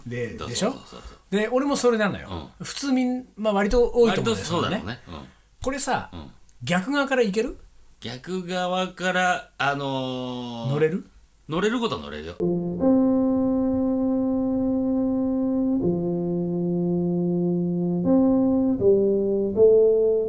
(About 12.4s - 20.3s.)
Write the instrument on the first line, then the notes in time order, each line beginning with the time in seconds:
tuba
12.40 F3
12.80 C4
15.82 F3
18.04 C4
18.79 G3
19.55 A3